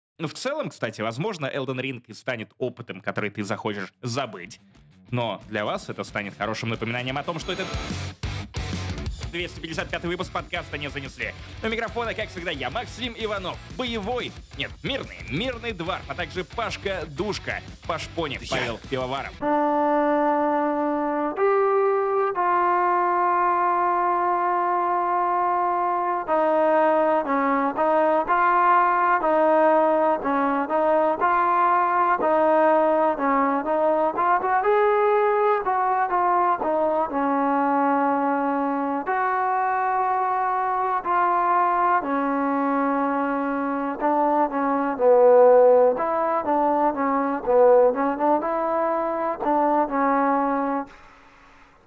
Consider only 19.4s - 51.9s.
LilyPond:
\new Staff \with { instrumentName = "trombone" } { \time 4/4 \tempo 4 = 61 d'2 g'4 f'4~ | f'2. dis'4 | cis'8 dis'8 f'4 dis'4 cis'8 dis'8 | f'4 dis'4 cis'8 dis'8 f'16 fis'16 gis'8~ |
gis'8 fis'8 f'8 dis'8 cis'2 | fis'2 f'4 cis'4~ | cis'4 d'8 cis'8 b4 e'8 d'8 | cis'8 b8 cis'16 d'16 e'4 d'8 cis'4 | }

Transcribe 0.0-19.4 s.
Ну, в целом, кстати, возможно, Elden Ring и станет опытом, который ты захочешь забыть. Но для вас это станет хорошим напоминанием о том, что это 255 выпуск подкаста не занесли. У микрофона, как всегда, я, Максим Иванов, боевой, нет, мирный, мирный двор, а также Пашка Душка, Паш Пони, Павел Пивоваров.